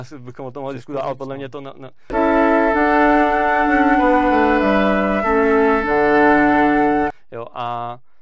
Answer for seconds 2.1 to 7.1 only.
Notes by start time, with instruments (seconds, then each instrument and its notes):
2.10 bassoon C#4, clarinet E4, oboe A4, flute E5
2.72 clarinet D4, bassoon D4, flute F#5
3.67 bassoon C#4
3.98 bassoon B3, oboe B4
4.29 bassoon A3
4.59 bassoon G3, flute E5
5.23 bassoon A3, clarinet C#4, oboe A4
5.82 bassoon D3, clarinet D4, flute F#5